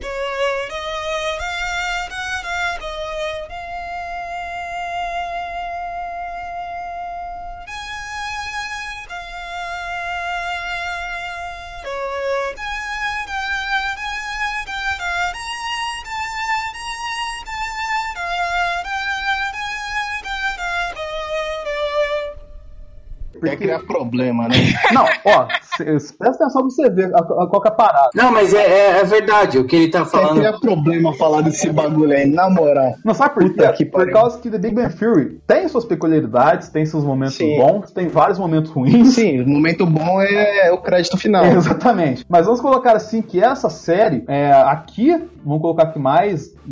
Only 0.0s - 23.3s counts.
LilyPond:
\new Staff \with { instrumentName = "violin" } { \time 4/4 \tempo 4 = 86 cis''4 dis''4 f''4 fis''8 f''8 | dis''4 f''2.~ | f''2. gis''4~ | gis''4 f''2.~ |
f''4 cis''4 gis''4 g''4 | gis''4 g''8 f''8 ais''4 a''4 | ais''4 a''4 f''4 g''4 | gis''4 g''8 f''8 dis''4 d''4 | }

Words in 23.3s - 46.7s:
Quer Porque... criar problema, né? Não, ó, presta atenção pra você ver a, a, qual que é a parada. Não, mas é, é, é verdade. O que ele tá falando. criar problema falar desse bagulho aí, na moral. Não sabe por Puta quê? que Por causa que The Big Bang Theory tem suas peculiaridades, tem seus momentos Sim. bons, tem vários momentos ruins. Sim, o momento bom é o crédito final. Exatamente. Mas vamos colocar assim que essa série, é, aqui, vamos colocar aqui mais,